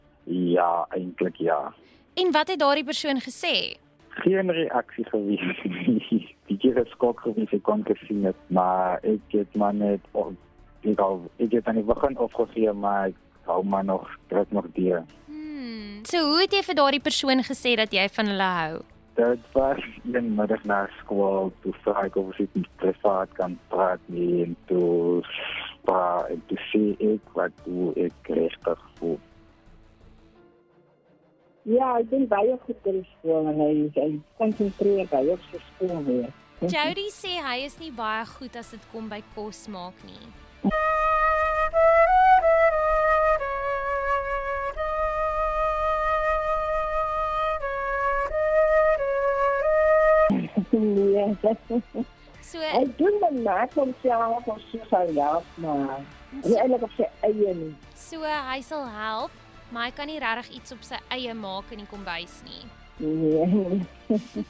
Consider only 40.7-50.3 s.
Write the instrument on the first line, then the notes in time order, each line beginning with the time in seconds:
flute
40.70 D#5
41.72 E5
42.06 F#5
42.41 E5
42.70 D#5
43.38 C#5
44.75 D#5
47.60 C#5
48.29 D#5
48.97 C#5
49.62 D#5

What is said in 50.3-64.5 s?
nee. so Hy doen dan net homself of so sou ja, maar nie eintlik op sy eie nie. So hy sal help, maar hy kan nie regtig iets op sy eie maak in die kombuis nie. Nee.